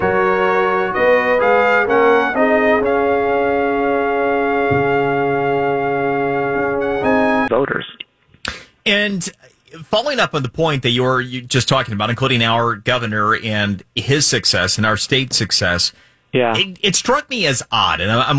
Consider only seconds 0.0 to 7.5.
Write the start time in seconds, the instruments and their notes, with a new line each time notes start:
0.00 tuba F#3, trombone F#4, horn A#4, trumpet C#5
0.93 tuba B3, horn B4, trumpet D#5
1.38 tuba G#3, trombone G#4, trumpet F5
1.85 tuba A#3, trombone C#4, horn A#4, trumpet F#5
2.34 tuba C4, trombone D#4, horn G#4, trumpet D#5
2.80 tuba C#4, trombone C#4, trumpet F5
4.70 tuba C#3
6.55 tuba C#4
6.80 trumpet F#5
7.00 tuba C4, trombone D#4, trumpet G#5